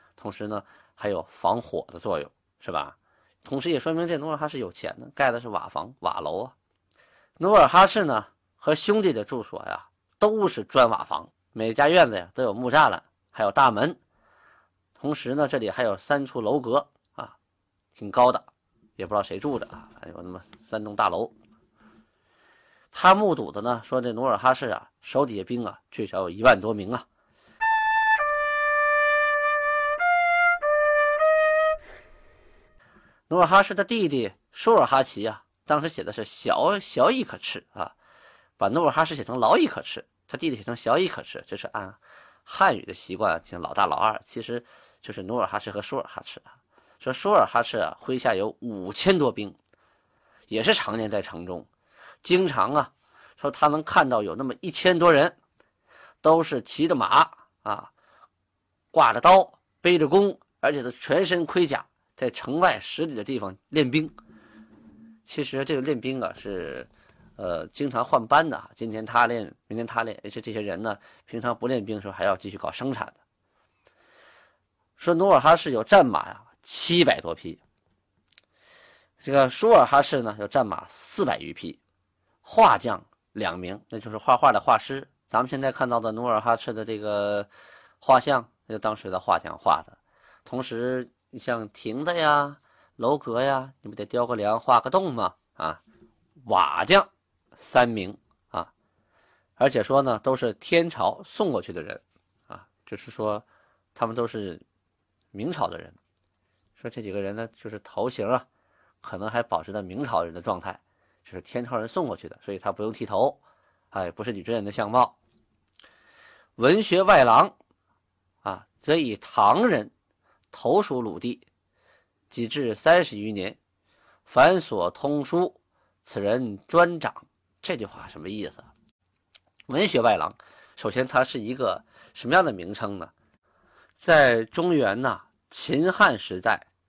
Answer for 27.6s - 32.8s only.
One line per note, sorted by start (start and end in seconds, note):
27.60 28.18 A5
28.18 29.98 D5
29.98 30.58 F5
30.61 31.18 D5
31.18 31.78 D#5